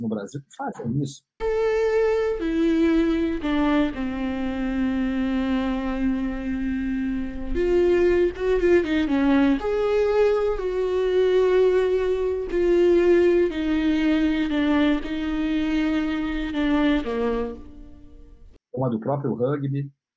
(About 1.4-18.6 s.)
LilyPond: \new Staff \with { instrumentName = "viola" } { \time 4/4 \tempo 4 = 119 a'2 e'2 | d'4 c'2.~ | c'1~ | c'16 f'4. fis'8 f'8 dis'8 cis'8.~ |
cis'16 gis'2 fis'4.~ fis'16~ | fis'2 f'2 | dis'2 d'4 dis'4~ | dis'2 d'4 ais4 | }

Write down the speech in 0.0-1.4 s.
no Brasil que fazem isso,